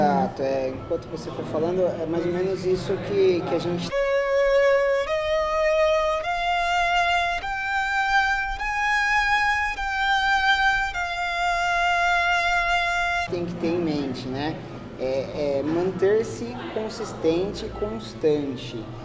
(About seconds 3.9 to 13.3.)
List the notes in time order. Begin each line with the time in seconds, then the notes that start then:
3.90 C#5
5.07 D#5
6.23 F5
7.41 G5
8.58 G#5
9.76 G5
10.93 F5